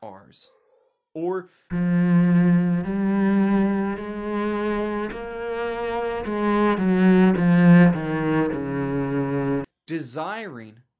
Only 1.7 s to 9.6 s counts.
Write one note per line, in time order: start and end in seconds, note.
1.71 2.84 F3
2.84 3.97 G3
3.97 5.10 G#3
5.11 6.24 A#3
6.25 6.77 G#3
6.77 7.33 F#3
7.36 7.93 F3
7.93 8.50 D#3
8.52 9.65 C#3